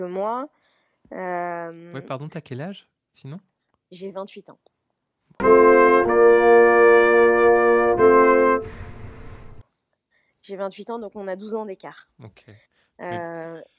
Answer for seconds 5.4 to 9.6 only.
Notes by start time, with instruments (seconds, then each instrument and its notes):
5.40 tuba A3, trombone C4, horn F4, trumpet C5
6.04 tuba A#3, trombone A#3, trumpet D5
7.97 tuba A3, trombone C4, trumpet C5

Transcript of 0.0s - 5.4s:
moi. Euh, Ouais, pardon, t'as quel âge Sinon? J'ai 28 ans.